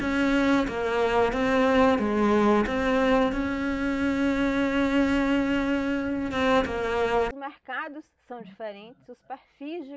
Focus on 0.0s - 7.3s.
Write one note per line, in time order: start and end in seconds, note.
0.00 0.67 C#4
0.67 1.32 A#3
1.32 1.98 C4
1.98 2.65 G#3
2.66 3.32 C4
3.32 6.31 C#4
6.31 6.64 C4
6.65 7.31 A#3